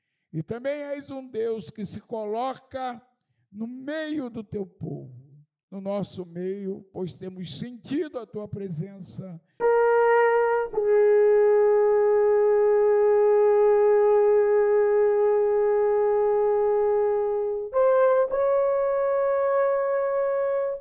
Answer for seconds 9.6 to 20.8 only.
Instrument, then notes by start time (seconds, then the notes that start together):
horn
9.60 A#4
10.73 G#4
17.72 C5
18.30 C#5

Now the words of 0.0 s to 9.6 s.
E também és um Deus que se coloca no meio do teu povo, no nosso meio, pois temos sentido a tua presença